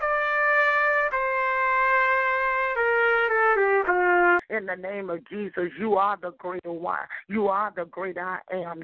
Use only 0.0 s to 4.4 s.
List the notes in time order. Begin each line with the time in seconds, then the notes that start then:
0.00 D5
1.12 C5
2.75 A#4
3.29 A4
3.56 G4
3.87 F4